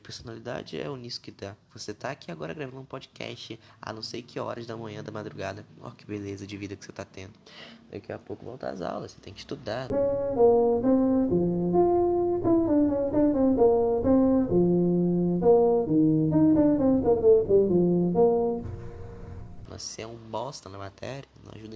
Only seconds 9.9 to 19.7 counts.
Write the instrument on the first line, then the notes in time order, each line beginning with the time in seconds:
tuba
9.90 C#4
10.36 A#3
10.83 C4
11.30 F3
11.72 F4
12.44 E4
12.67 D4
12.88 C#4
13.12 D4
13.34 C4
13.57 A#3
14.03 C4
14.49 F3
15.41 A#3
15.86 D#3
16.31 D#4
16.55 D4
16.78 C4
17.04 A#3
17.21 A3
17.48 G3
17.69 F3
18.14 A#3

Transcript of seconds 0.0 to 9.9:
personalidade é o nisso que dá. Você tá aqui agora gravando um podcast a não sei que horas da manhã, da madrugada. Ó, que beleza de vida que você tá tendo. Daqui a pouco volta às aulas, você tem que estudar.